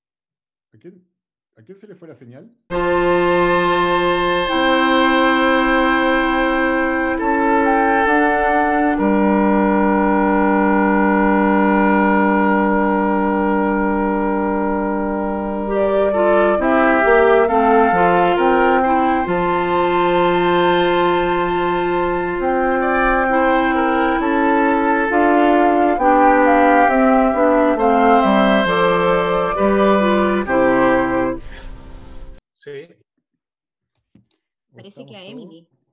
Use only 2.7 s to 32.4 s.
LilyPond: <<
  \new Staff \with { instrumentName = "flute" } { \time 4/4 \tempo 4 = 67 a''2 g''2~ | g''4 a''8 g''8 fis''4 g''4~ | g''1~ | g''2~ g''8 d''4 e''8~ |
e''8 f''4 g''4 a''4.~ | a''2 g''2 | a''4 f''4 g''8 f''8 e''4 | f''8 e''8 d''2 c''4 | }
  \new Staff \with { instrumentName = "oboe" } { \time 4/4 c''1~ | c''4 a'2 ais'4~ | ais'1~ | ais'2. a'8 g'8~ |
g'8 a'4 ais'8 c''2~ | c''2~ c''8 d''8 c''8 ais'8 | a'2 g'2 | c''2 b'4 g'4 | }
  \new Staff \with { instrumentName = "clarinet" } { \time 4/4 f'2 e'2~ | e'2 d'2~ | d'1~ | d'2~ d'8 g'8 f'8 e'8 |
g'8 c'8 f'4 e'8 f'4.~ | f'2. e'4~ | e'4 f'4 d'4 c'8 d'8 | c'4 a'4 g'8 f'8 e'4 | }
  \new Staff \with { instrumentName = "bassoon" } { \time 4/4 f2 c'2~ | c'4 cis'4 d'4 g4~ | g1~ | g2.~ g8 c'8 |
ais8 a8 f8 c'4 f4.~ | f2 c'2 | cis'4 d'4 b4 c'8 b8 | a8 g8 f4 g4 c4 | }
>>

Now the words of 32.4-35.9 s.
Sí. Parece que a Emily.